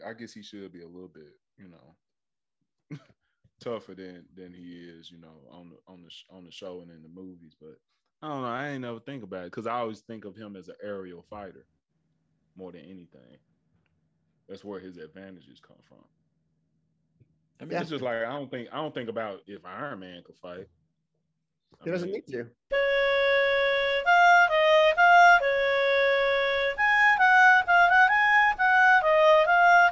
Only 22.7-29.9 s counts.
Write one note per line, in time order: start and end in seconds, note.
22.71 24.05 C#5
24.05 24.48 F5
24.48 24.93 D#5
24.96 25.40 F5
25.40 26.75 C#5
26.77 27.18 G#5
27.18 27.63 F#5
27.66 27.89 F5
27.89 28.08 F#5
28.08 28.53 G#5
28.57 29.02 F#5
29.02 29.46 D#5
29.46 29.91 F5